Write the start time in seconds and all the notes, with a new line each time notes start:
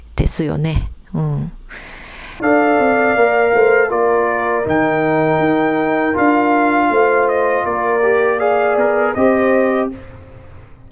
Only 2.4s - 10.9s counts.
2.40 D4 A4 D5 F5
2.79 C4
3.15 A#3 A#4
3.54 A3 C5
3.88 A#3 F4 A#4 D5
4.64 D#3 D#4 G5
5.38 D#4
6.13 D4 F4 F5
6.89 A3 C5
7.28 D#5
7.64 A#3 A#4 D5
8.02 G4
8.38 G#4 D5 F5
8.76 B3 A#4
9.14 C4 G4 C5 D#5